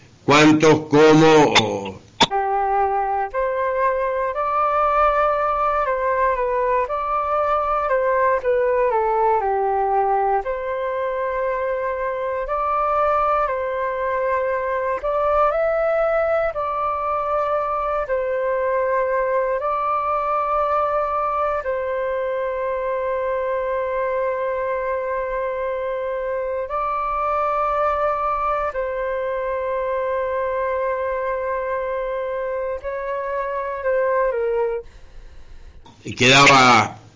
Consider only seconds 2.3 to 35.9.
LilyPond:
\new Staff \with { instrumentName = "flute" } { \time 4/4 \tempo 4 = 59 g'4 c''4 d''4. c''8 | b'8 d''4 c''8 b'8 a'8 g'4 | c''2 d''4 c''4~ | c''8 d''8 e''4 d''4. c''8~ |
c''4 d''2 c''4~ | c''1 | d''2 c''2~ | c''2 cis''4 c''8 ais'8 | }